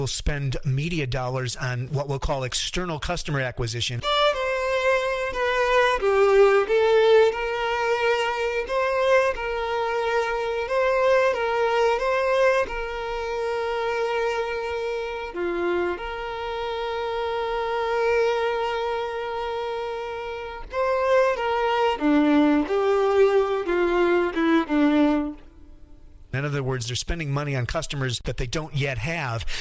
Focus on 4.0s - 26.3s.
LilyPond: \new Staff \with { instrumentName = "violin" } { \time 4/4 \tempo 4 = 90 d''8 c''4. b'4 g'4 | a'4 ais'2 c''4 | ais'2 c''4 ais'4 | c''4 ais'2.~ |
ais'4 f'4 ais'2~ | ais'1~ | ais'4 c''4 ais'4 d'4 | g'4. f'4 e'8 d'4 | }